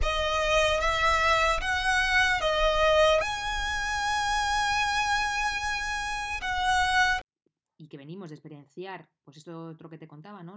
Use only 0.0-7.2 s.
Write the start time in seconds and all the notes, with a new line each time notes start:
0.02 D#5
0.80 E5
1.60 F#5
2.40 D#5
3.20 G#5
6.41 F#5